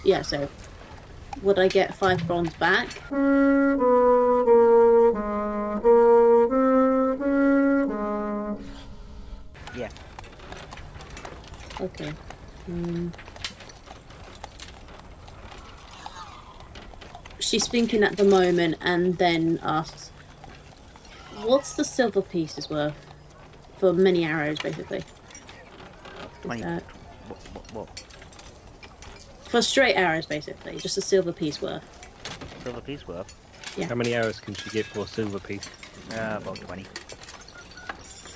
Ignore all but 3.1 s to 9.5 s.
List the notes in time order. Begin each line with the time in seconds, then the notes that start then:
3.10 C#4
3.77 B3
4.44 A#3
5.12 G#3
5.82 A#3
6.48 C4
7.18 C#4
7.87 G#3